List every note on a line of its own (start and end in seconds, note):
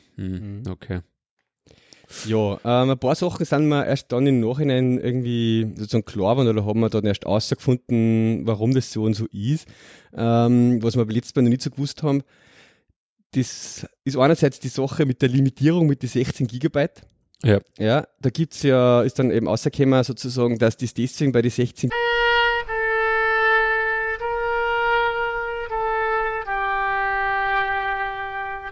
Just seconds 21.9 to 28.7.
21.90 22.63 A#4
22.67 24.19 A4
24.20 25.69 A#4
25.69 26.45 A4
26.45 28.71 G4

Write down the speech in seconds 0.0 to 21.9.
Hm, Mhm. Okay. Ja, ähm, ein paar Sachen sind mir erst dann im Nachhinein irgendwie sozusagen klar geworden oder haben wir dann erst herausgefunden, warum das so und so ist. Ähm, was wir beim letzten Mal noch nicht so gewusst haben. Das ist einerseits die Sache mit der Limitierung mit den 16 Gigabyte. Ja. Ja, da gibt's ja, ist dann eben rausgekommen sozusagen, dass das deswegen bei den 16